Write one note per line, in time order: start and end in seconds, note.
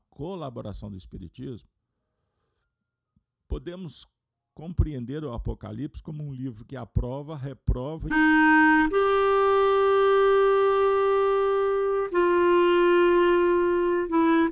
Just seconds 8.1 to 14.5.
8.10 8.89 D#4
8.90 12.10 G4
12.11 14.09 F4
14.09 14.49 E4